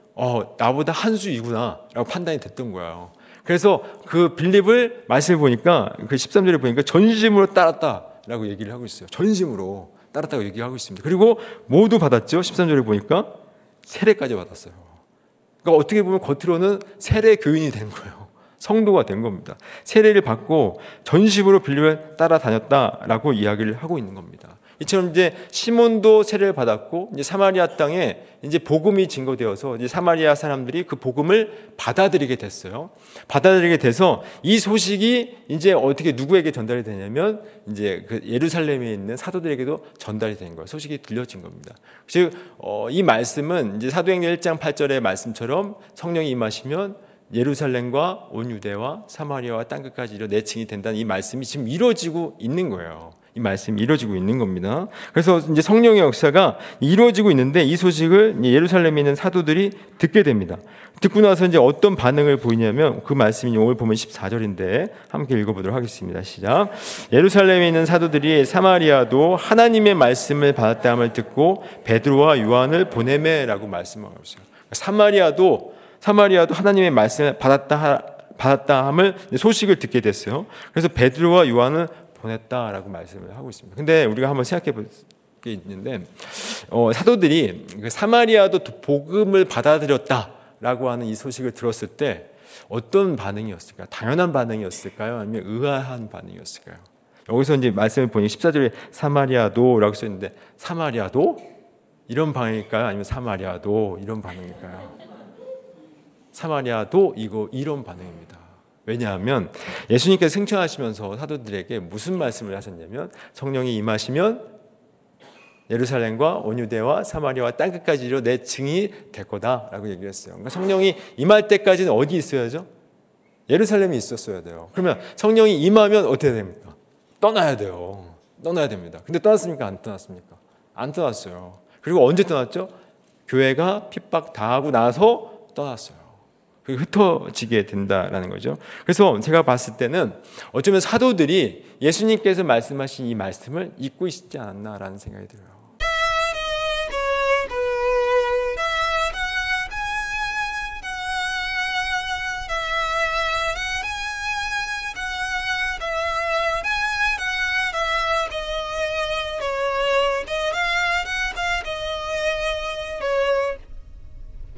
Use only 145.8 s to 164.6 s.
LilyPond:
\new Staff \with { instrumentName = "violin" } { \time 4/4 \tempo 4 = 108 e''4 dis''4 cis''4 b'4~ | b'4 e''4 fis''4 gis''4~ | gis''4 fis''2. | e''2 fis''8 gis''4.~ |
gis''8 fis''4. e''4. gis''8~ | gis''8 fis''4 e''4 dis''4.~ | dis''8 cis''4. dis''8 f''4 fis''8 | f''8 dis''2~ dis''8 cis''4 | }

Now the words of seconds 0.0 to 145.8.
어, 나보다 한 수이구나라고 판단이 됐던 거예요. 그래서 그 빌립을 말씀을 보니까 그 13절에 보니까 전심으로 따랐다라고 얘기를 하고 있어요. 전심으로 따랐다고 얘기하고 있습니다. 그리고 모두 받았죠. 13절에 보니까 세례까지 받았어요. 그러니까 어떻게 보면 겉으로는 세례 교인이 된 거예요. 성도가 된 겁니다. 세례를 받고 전심으로 빌립을 따라다녔다라고 이야기를 하고 있는 겁니다. 이처럼 이제 시몬도 세례를 받았고 이제 사마리아 땅에 이제 복음이 증거되어서 이제 사마리아 사람들이 그 복음을 받아들이게 됐어요. 받아들이게 돼서 이 소식이 이제 어떻게 누구에게 전달이 되냐면 이제 그 예루살렘에 있는 사도들에게도 전달이 된 거예요. 소식이 들려진 겁니다. 즉, 어, 이 말씀은 이제 사도행전 1장 8절의 말씀처럼 성령이 임하시면 예루살렘과 온 유대와 사마리아와 땅 끝까지 이르러 내 증이 된다는 이 말씀이 지금 이루어지고 있는 거예요. 이 말씀이 이루어지고 있는 겁니다. 그래서 이제 성령의 역사가 이루어지고 있는데 이 소식을 예루살렘에 있는 사도들이 듣게 됩니다. 듣고 나서 이제 어떤 반응을 보이냐면 그 말씀이 오늘 보면 14절인데 함께 읽어보도록 하겠습니다. 시작. 예루살렘에 있는 사도들이 사마리아도 하나님의 말씀을 받았다함을 듣고 베드로와 요한을 보내매라고 말씀하고 있어요. 사마리아도 사마리아도 하나님의 말씀을 받았다 받았다함을 소식을 듣게 됐어요. 그래서 베드로와 요한을 보냈다라고 말씀을 하고 있습니다. 근데 우리가 한번 생각해 볼 게 있는데 어, 사도들이 그 사마리아도 복음을 받아들였다라고 하는 이 소식을 들었을 때 어떤 반응이었을까요? 당연한 반응이었을까요? 아니면 의아한 반응이었을까요? 여기서 이제 말씀을 보니 14절에 사마리아도라고 써 있는데 사마리아도 이런 반응일까요? 아니면 사마리아도 이런 반응일까요? 사마리아도 이거 이런 반응입니다. 왜냐하면 예수님께서 승천하시면서 사도들에게 무슨 말씀을 하셨냐면 성령이 임하시면 예루살렘과 온유대와 사마리아와 땅 끝까지 이르러 내 증이 될 거다라고 얘기를 했어요. 그러니까 성령이 임할 때까지는 어디 있어야죠? 예루살렘이 있었어야 돼요. 그러면 성령이 임하면 어떻게 됩니까? 떠나야 돼요. 떠나야 됩니다. 근데 떠났습니까? 안 떠났습니까? 안 떠났어요. 그리고 언제 떠났죠? 교회가 핍박 당하고 나서 떠났어요. 흩어지게 된다라는 거죠. 그래서 제가 봤을 때는 어쩌면 사도들이 예수님께서 말씀하신 이 말씀을 잊고 있지 않았나라는 생각이 들어요.